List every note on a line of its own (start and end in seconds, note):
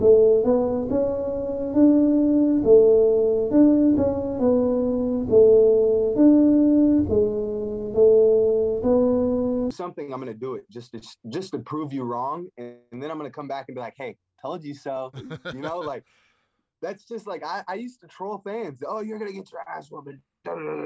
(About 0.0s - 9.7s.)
0.00 0.43 A3
0.43 0.87 B3
0.90 1.73 C#4
1.73 2.61 D4
2.64 3.51 A3
3.51 3.95 D4
3.96 4.39 C#4
4.39 5.27 B3
5.29 6.15 A3
6.15 7.03 D4
7.08 7.94 G#3
7.94 8.82 A3
8.83 9.71 B3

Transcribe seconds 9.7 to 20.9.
something, I'm gonna do it just to just to prove you wrong, and, and then I'm gonna come back and be like, hey, told you so. you know, like that's just like I, I used to troll fans. Oh, you're gonna get your ass whooped.